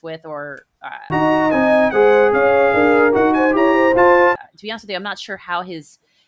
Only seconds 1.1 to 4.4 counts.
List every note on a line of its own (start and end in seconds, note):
1.10 1.52 D#4
1.10 1.51 F#4
1.10 1.92 D#5
1.10 1.51 A#5
1.51 1.92 C4
1.51 1.93 D#4
1.51 1.90 G#5
1.90 2.32 G#3
1.90 3.12 G#4
1.90 2.33 C5
1.90 2.31 F#5
2.32 2.73 C#4
2.32 2.73 C#5
2.32 3.14 F5
2.73 3.13 D4
2.73 3.34 A#4
3.12 3.54 D#4
3.12 3.51 F#4
3.12 3.33 F#5
3.33 3.56 C5
3.33 3.53 G#5
3.51 3.94 E4
3.51 3.91 G4
3.51 3.74 C#5
3.51 3.96 A#5
3.74 4.35 C5
3.95 4.35 F4
3.95 4.36 F4
3.95 4.36 A5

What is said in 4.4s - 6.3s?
to be honest with you, I'm not sure how his